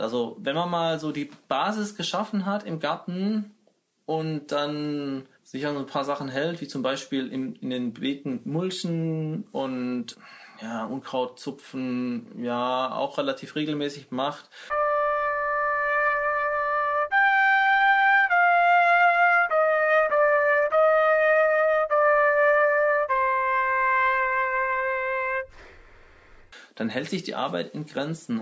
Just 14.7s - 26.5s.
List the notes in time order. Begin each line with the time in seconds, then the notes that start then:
14.70 D5
17.11 G5
18.29 F5
19.50 D#5
20.10 D5
20.71 D#5
21.89 D5
23.08 C5